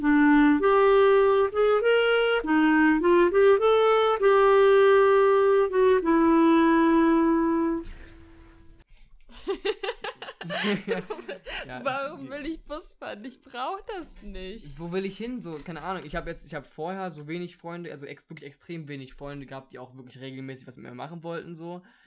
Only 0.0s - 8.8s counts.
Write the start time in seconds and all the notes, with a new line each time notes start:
0.00 D4
0.59 G4
1.52 G#4
1.81 A#4
2.43 D#4
3.00 F4
3.31 G4
3.58 A4
4.20 G4
5.69 F#4
6.02 E4